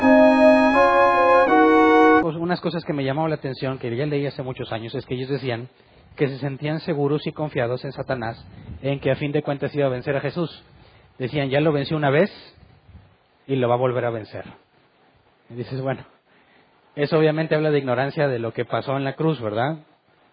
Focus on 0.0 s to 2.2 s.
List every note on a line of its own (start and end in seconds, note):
0.00 0.73 C4
0.00 0.73 D#4
0.00 0.73 D#5
0.00 1.47 G#5
0.73 1.47 C#4
0.73 1.47 F4
0.73 1.10 C#5
1.13 1.48 C5
1.47 2.21 D#4
1.47 2.22 F#4
1.47 2.22 A#4
1.47 2.21 F#5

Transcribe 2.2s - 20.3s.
unas cosas que me llamaron la atención, que ya leí hace muchos años, es que ellos decían que se sentían seguros y confiados en Satanás, en que a fin de cuentas iba a vencer a Jesús. Decían, ya lo venció una vez, y lo va a volver a vencer. Y dices, bueno, eso obviamente habla de ignorancia de lo que pasó en la cruz, ¿verdad?